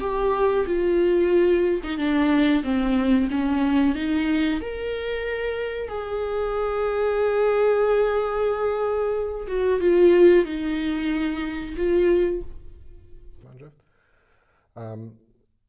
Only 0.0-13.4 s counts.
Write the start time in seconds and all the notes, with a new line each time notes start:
0.00 G4
0.66 F4
1.83 D#4
1.97 D4
2.63 C4
3.30 C#4
3.95 D#4
4.60 A#4
5.88 G#4
9.47 F#4
9.80 F4
10.45 D#4
11.76 F4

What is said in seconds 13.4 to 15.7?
Mannschaft. Ähm,